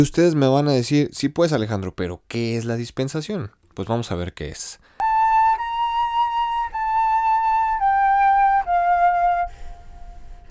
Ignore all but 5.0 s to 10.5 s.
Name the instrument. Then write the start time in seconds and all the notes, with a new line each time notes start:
flute
5.00 A5
5.57 A#5
6.72 A5
7.79 G5
8.65 F5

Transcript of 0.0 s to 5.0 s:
ustedes me van a decir, sí pues Alejandro, pero ¿qué es la dispensación? Pues vamos a ver qué es.